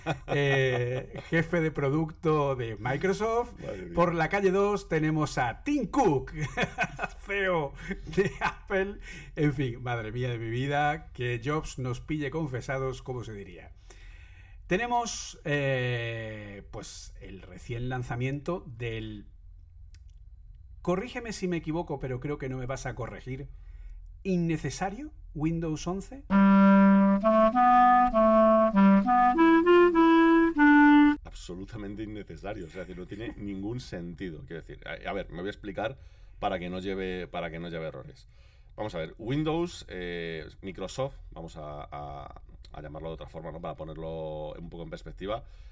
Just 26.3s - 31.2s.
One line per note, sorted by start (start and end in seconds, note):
26.30 27.21 G3
27.21 27.51 A3
27.52 28.11 B3
28.11 28.72 A3
28.72 29.02 G3
29.04 29.34 B3
29.34 29.63 E4
29.63 29.91 F4
29.91 30.51 E4
30.55 31.15 D4